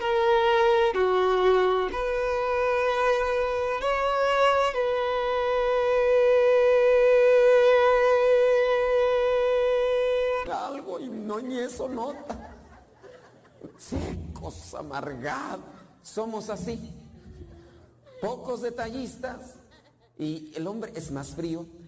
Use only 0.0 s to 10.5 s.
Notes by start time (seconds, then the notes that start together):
0.00 A#4
0.94 F#4
1.92 B4
3.81 C#5
4.74 B4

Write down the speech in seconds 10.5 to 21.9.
algo y no ni eso nota. Secos, amargados. Somos así. Pocos detallistas y el hombre es más frío.